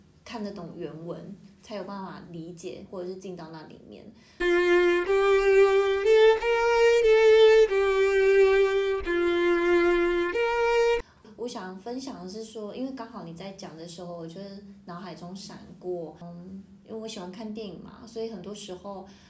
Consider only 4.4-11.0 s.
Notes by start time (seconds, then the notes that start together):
4.40 F4
5.06 G4
6.04 A4
6.40 A#4
7.02 A4
7.68 G4
9.05 F4
10.33 A#4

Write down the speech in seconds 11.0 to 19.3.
我想分享的是说，因为刚好你在讲的时候，我就是脑海中闪过，嗯，因为我喜欢看电影嘛，所以很多时候